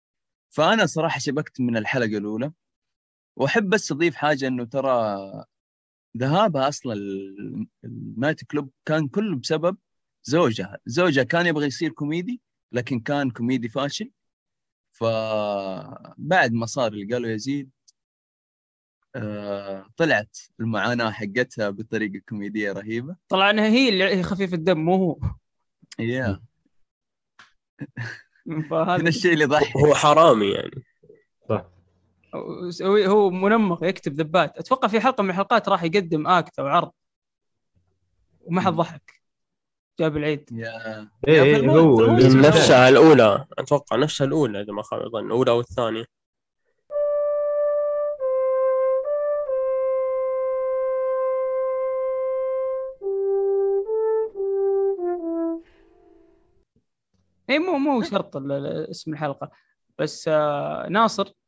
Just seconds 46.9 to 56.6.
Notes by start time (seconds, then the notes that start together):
46.90 D5
48.19 C5
49.04 D5
49.47 C5
53.01 G4
53.85 A4
54.35 G4
54.97 F4
55.18 E4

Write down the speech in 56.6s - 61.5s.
اي مو مو شرط اسم الحلقة. بس آه ناصر